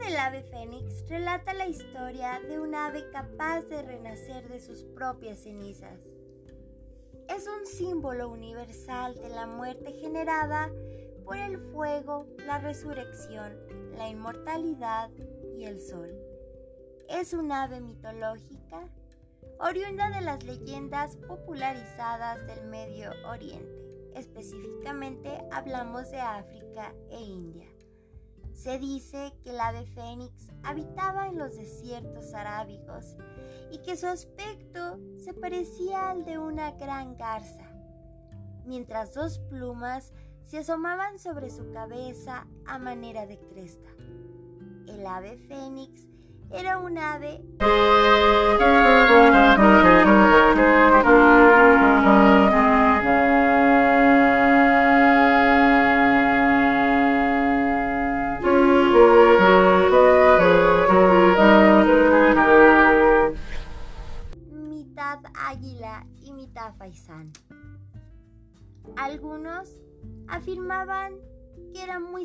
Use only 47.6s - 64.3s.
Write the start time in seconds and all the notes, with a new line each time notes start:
47.60 G#3 G#4 C5 D#5
48.59 C#4 C#5 F5
48.83 C4
49.07 A#3 C#4
49.32 G#3 C5
49.55 G3 D#4 A#4 D#5
49.81 F3 G#4
50.04 G3 A#4 C#5
50.29 D#3
50.54 G#3 G#4 C5
50.92 G4
51.02 A#3 D4 F4 A#4
51.54 C#4
51.80 G#3
52.01 G3 A#4 D#5
52.49 G#3 C4 G#4
53.00 C#3 C#4 F5
58.40 C#4 F4 C#5
58.92 A#3 A#4
59.37 F#3 F#4
59.89 B3 B4 D#5
60.37 F3 G#4 C#5
60.87 F#3 F#4 A#4
61.09 F4
61.35 G3 D#4 D#5
61.86 G#3 B4
62.11 G#4
62.34 D#3 G4 A#4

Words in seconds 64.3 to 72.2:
mitad águila y mitad faisán. Algunos afirmaban que era muy